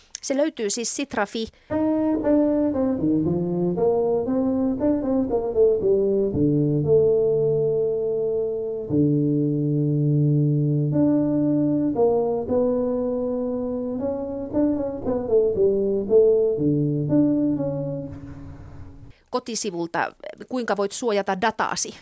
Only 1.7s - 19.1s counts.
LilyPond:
\new Staff \with { instrumentName = "tuba" } { \time 4/4 \tempo 4 = 117 dis'4 d'4 c'8 dis8 f4 | ais4 c'4 d'8 c'8 ais8 a8 | g4 d4 a2~ | a2 d2~ |
d2 d'2 | ais4 b2. | cis'4 d'8 cis'8 b8 a8 g4 | a4 d4 d'4 cis'4 | }